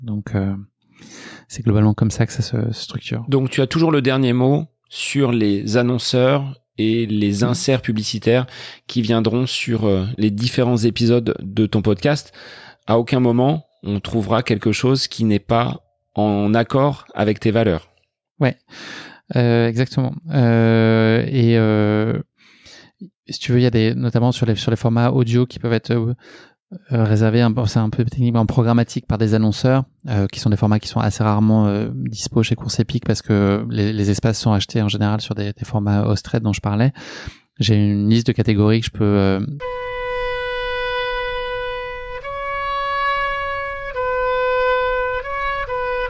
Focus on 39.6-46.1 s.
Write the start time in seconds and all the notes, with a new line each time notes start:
39.60 B4
42.22 C#5
43.94 B4
45.23 C#5
45.67 B4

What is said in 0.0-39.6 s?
Donc c'est globalement comme ça que ça se structure. Donc tu as toujours le dernier mot sur les annonceurs et les mm. inserts publicitaires qui viendront sur euh, les différents épisodes de ton podcast. À aucun moment, on trouvera quelque chose qui n'est pas en accord avec tes valeurs. Ouais, euh, exactement. Euh, et euh, si tu veux, il y a des, notamment sur les sur les formats audio qui peuvent être euh, réservé, c'est un peu techniquement programmatique par des annonceurs, euh, qui sont des formats qui sont assez rarement euh, dispo chez Course Epic parce que les, les, espaces sont achetés en général sur des, des formats host dont je parlais. J'ai une liste de catégories que je peux euh,